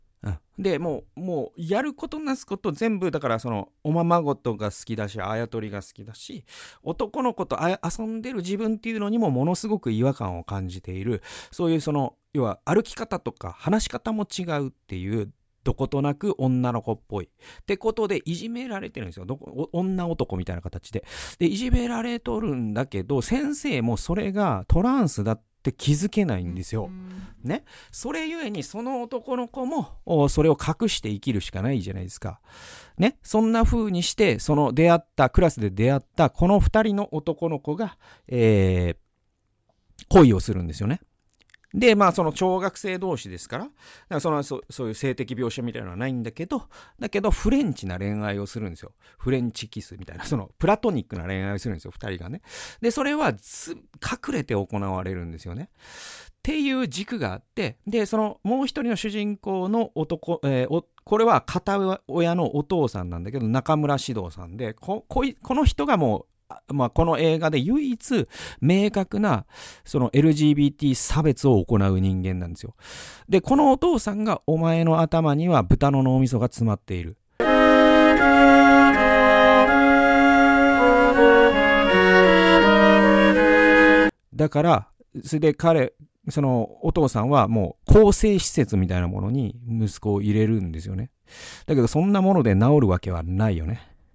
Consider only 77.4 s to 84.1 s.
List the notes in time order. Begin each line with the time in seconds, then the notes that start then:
77.40 C4 D#4 G#4 D#5
78.17 C#4 F5
78.92 G#3 C4 D#5
79.65 C#4 F5
80.76 B3
81.12 A#3 F#4 C#5
81.52 G#3 G#4
81.85 F#4 A#4
81.91 F#3
82.25 E4
82.61 G3 D#4 D#5
83.02 C#5
83.33 G#3 G#4 B4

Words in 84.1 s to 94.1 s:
だから、それで彼、そのお父さんはもう更生施設みたいなものに息子を入れるんですよね。だけどそんなもので治るわけはないよね。